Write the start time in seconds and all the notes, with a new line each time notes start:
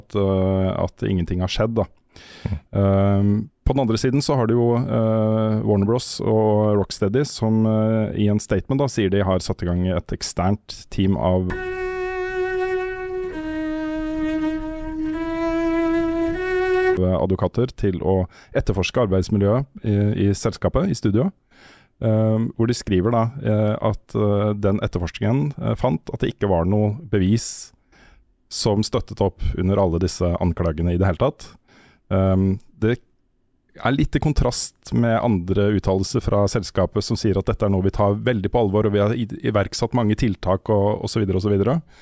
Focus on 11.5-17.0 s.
11.50 F#4
13.32 D#4
15.13 E4
16.34 F#4